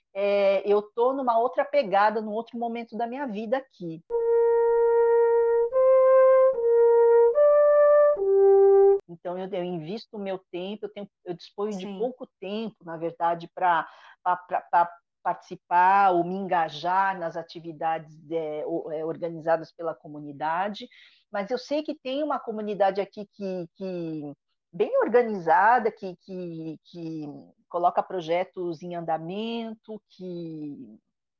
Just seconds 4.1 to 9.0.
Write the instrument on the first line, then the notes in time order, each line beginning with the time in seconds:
horn
4.10 A#4
5.71 C5
6.54 A#4
7.34 D5
8.16 G4